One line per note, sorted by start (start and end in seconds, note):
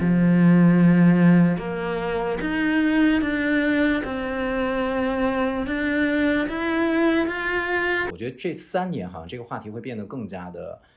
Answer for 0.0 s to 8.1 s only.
0.00 1.57 F3
1.57 2.38 A#3
2.40 3.21 D#4
3.21 4.02 D4
4.04 5.66 C4
5.66 6.48 D4
6.49 7.26 E4
7.26 8.07 F4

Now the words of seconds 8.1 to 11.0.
我觉得这三年好像这个话题会变得更加的